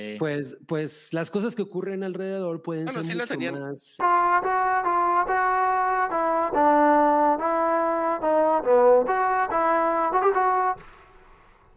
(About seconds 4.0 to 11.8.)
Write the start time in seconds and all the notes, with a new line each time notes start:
4.00 F4
4.43 F#4
4.84 F4
5.27 F#4
6.10 E4
6.54 D4
7.38 E4
8.21 D#4
8.63 B3
9.07 F#4
9.50 E4
10.12 F#4
10.22 G4
10.34 F#4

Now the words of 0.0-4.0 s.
Pues, pues las cosas que ocurren alrededor pueden Bueno, ser sí la mucho tenían más